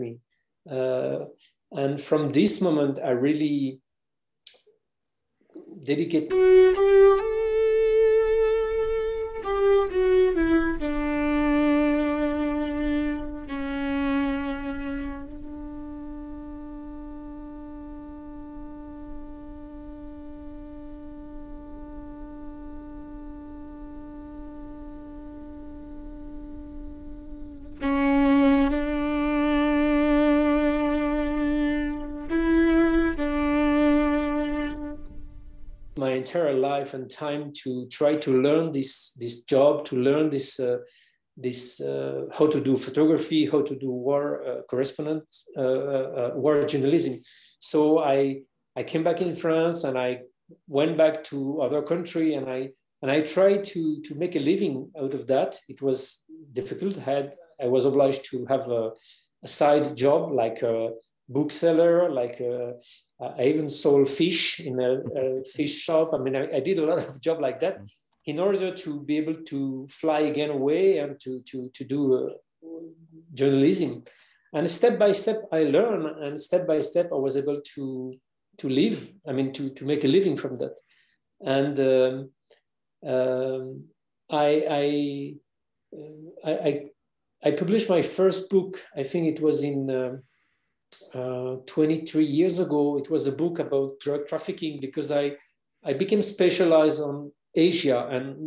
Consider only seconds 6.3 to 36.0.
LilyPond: \new Staff \with { instrumentName = "viola" } { \time 4/4 \tempo 4 = 67 fis'8 g'8 a'2~ a'8 g'8 | fis'8 e'8 d'2. | cis'2 d'2~ | d'1~ |
d'1~ | d'1 | cis'4 d'2.~ | d'4 e'4 d'2 | }